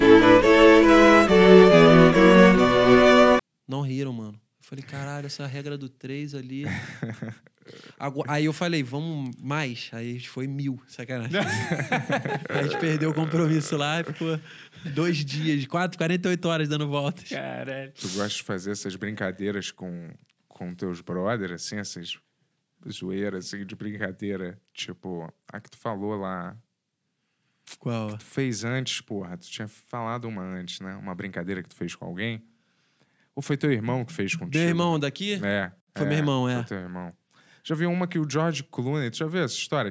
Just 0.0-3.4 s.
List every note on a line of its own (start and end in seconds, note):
0.00 0.41 A2
0.00 0.19 C#4
0.00 0.40 E4
0.00 0.21 A4
0.19 0.41 D4
0.19 0.41 B4
0.41 0.84 A3
0.41 1.27 E4
0.41 0.81 A4
0.41 0.84 C#5
0.81 1.27 G#3
0.81 1.24 B4
0.88 1.27 E5
1.27 1.70 F#3
1.27 1.70 F#4
1.27 1.70 A4
1.27 2.12 D5
1.70 2.13 E3
1.70 2.13 B3
1.70 1.91 G#4
1.91 2.12 F#4
2.12 2.57 F#3
2.12 2.54 A#3
2.12 2.34 E4
2.12 2.55 C#5
2.39 3.40 F#4
2.54 2.98 B2
2.54 3.39 B3
2.54 3.40 D5
2.98 3.40 B3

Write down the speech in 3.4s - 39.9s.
Não riram, mano. Eu falei, caralho, essa regra do três ali. Aí eu falei, vamos mais. Aí a gente foi mil, sacanagem. Aí a gente perdeu o compromisso lá e ficou dois dias, quatro, 48 horas dando voltas. Caralho. Tu gosta de fazer essas brincadeiras com, com teus brothers, assim, essas zoeiras assim, de brincadeira, tipo, a que tu falou lá. Qual? Tu fez antes, porra. Tu tinha falado uma antes, né? Uma brincadeira que tu fez com alguém. Ou foi teu irmão que fez contigo? Meu irmão daqui? É. Foi meu irmão, é. Foi teu irmão. Já vi uma que o George Clooney, tu já viu essa história?